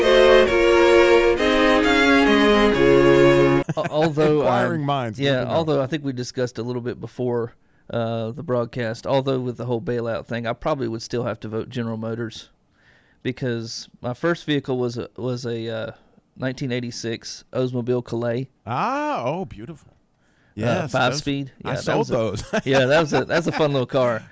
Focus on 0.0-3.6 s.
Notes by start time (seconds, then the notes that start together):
0.00 A3 F#4 C5 D#5
0.45 A#3 F4 A#4 C#5
1.36 C4 D#4 G#4 D#5
1.84 C#4 F5
2.03 C#4
2.25 G#3 D#5
2.51 C4
2.74 C#3 F4 C#5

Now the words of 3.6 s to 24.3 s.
Although inquiring um, minds, yeah. Although I think we discussed a little bit before uh, the broadcast. Although with the whole bailout thing, I probably would still have to vote General Motors because my first vehicle was a was a uh, 1986 Oldsmobile Calais. ah, oh, beautiful. Uh, five those- speed. I that sold was a- those. yeah, that was a that's a fun little car.